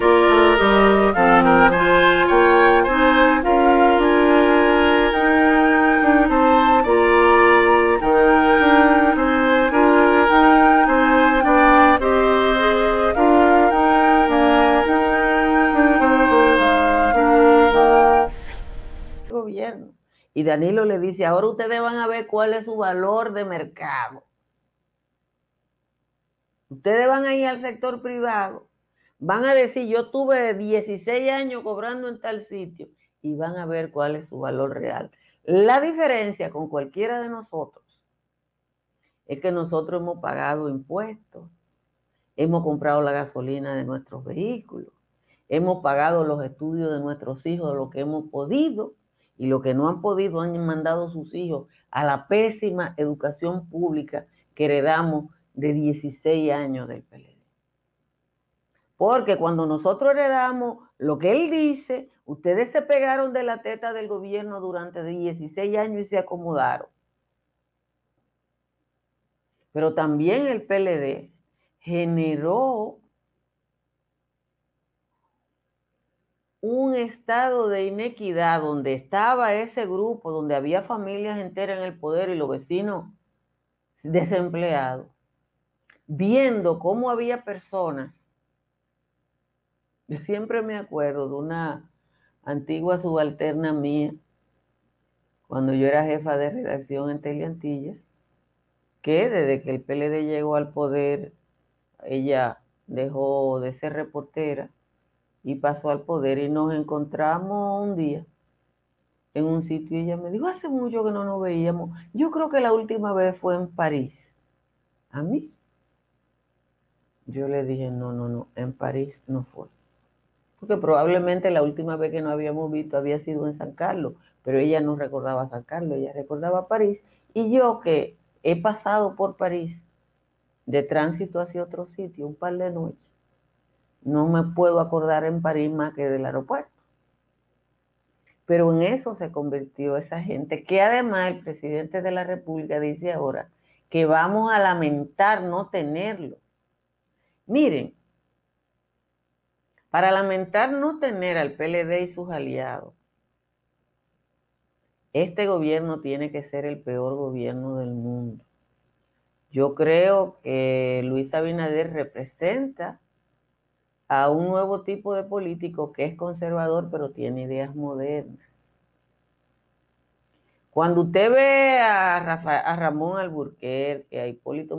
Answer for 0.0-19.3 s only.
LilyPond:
<<
  \new Staff \with { instrumentName = "flute" } { \time 4/4 \tempo 4 = 105 d''4 dis''4 f''8 g''8 gis''4 | g''4 gis''4 f''4 gis''4~ | gis''4 g''2 a''4 | ais''2 g''2 |
gis''2 g''4 gis''4 | g''4 dis''2 f''4 | g''4 gis''4 g''2~ | g''4 f''2 g''4 | }
  \new Staff \with { instrumentName = "oboe" } { \time 4/4 ais'2 a'8 ais'8 c''4 | cis''4 c''4 ais'2~ | ais'2. c''4 | d''2 ais'2 |
c''4 ais'2 c''4 | d''4 c''2 ais'4~ | ais'1 | c''2 ais'2 | }
  \new Staff \with { instrumentName = "clarinet" } { \time 4/4 f'4 g'4 c'4 f'4~ | f'4 dis'4 f'2~ | f'4 dis'2. | f'2 dis'2~ |
dis'4 f'4 dis'2 | d'4 g'4 gis'4 f'4 | dis'4 ais4 dis'2~ | dis'2 d'4 ais4 | }
  \new Staff \with { instrumentName = "bassoon" } { \time 4/4 ais8 a8 g4 f2 | ais4 c'4 cis'4 d'4~ | d'4 dis'4. d'8 c'4 | ais2 dis4 d'4 |
c'4 d'4 dis'4 c'4 | b4 c'2 d'4 | dis'4 d'4 dis'4. d'8 | c'8 ais8 gis4 ais4 dis4 | }
>>